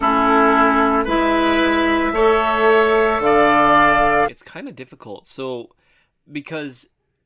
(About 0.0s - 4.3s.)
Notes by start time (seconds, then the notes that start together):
0.00 A3 C#4 E4 A4
1.04 G#3 E4 B4 E5
2.12 A3 A4 C#5
3.19 D3 F5
3.25 D5